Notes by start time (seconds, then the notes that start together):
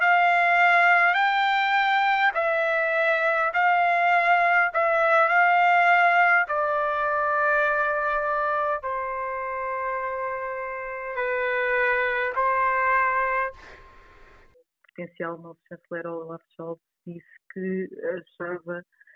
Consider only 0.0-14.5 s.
0.00 F5
1.14 G5
2.34 E5
3.53 F5
4.73 E5
5.28 F5
6.48 D5
8.82 C5
11.15 B4
12.35 C5